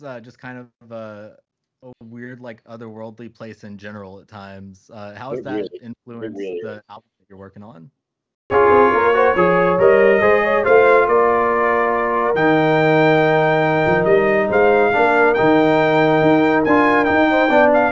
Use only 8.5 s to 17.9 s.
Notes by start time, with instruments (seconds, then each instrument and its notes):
8.50 tuba C#4, trombone F4, horn G#4, trumpet C#5
8.70 tuba C4
8.92 tuba A#3, horn A#4
9.14 trombone F#4, horn C5
9.34 tuba F3, trombone G#4, horn C#5
9.78 tuba G3, trombone A#4, trumpet D#5
10.20 tuba G#3, trombone G#4, horn C5
10.43 horn C#5
10.63 tuba A3, trombone F4, horn C5, trumpet F5
11.07 tuba A#3, horn A#4, trumpet D5
12.35 tuba D#3, trombone D#4, trumpet G5
13.86 tuba F3
14.04 tuba G3, trumpet D#5
14.48 tuba G#3, horn C5, trumpet F5
14.92 tuba A#3, trombone D4, horn A#4
15.34 tuba D#3, trombone D#4, trumpet G5
16.21 tuba D#4
16.64 tuba D4, trombone F4, trumpet G#5
17.04 trombone D#4, tuba D#4, trumpet G5
17.30 horn C5
17.49 tuba B3, trombone D4, horn D5
17.73 trumpet F5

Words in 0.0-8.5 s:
uh, just kind of a, a weird, like otherworldly place in general at times. Uh, how has It that really- influenced really the album that you're working on?